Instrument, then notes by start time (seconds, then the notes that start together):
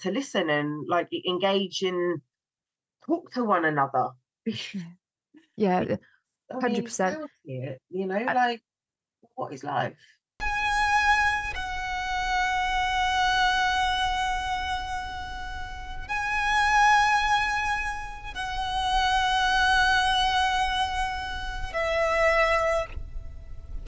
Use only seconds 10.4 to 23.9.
violin
10.40 G#5
11.55 F#5
16.08 G#5
18.34 F#5
21.73 E5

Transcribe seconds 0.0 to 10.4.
to listen and like engage and talk to one another. Yeah. Hundred percent. you know like what is life